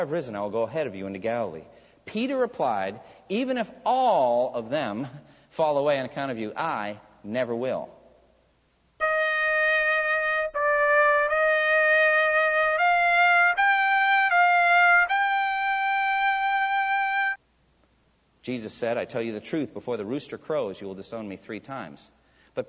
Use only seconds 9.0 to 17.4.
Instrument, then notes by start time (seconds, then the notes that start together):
trumpet
9.00 D#5
10.54 D5
11.29 D#5
12.78 F5
13.56 G5
14.30 F5
15.08 G5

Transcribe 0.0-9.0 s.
I have risen, I will go ahead of you into Galilee. Peter replied, Even if all of them fall away on account of you, I never will.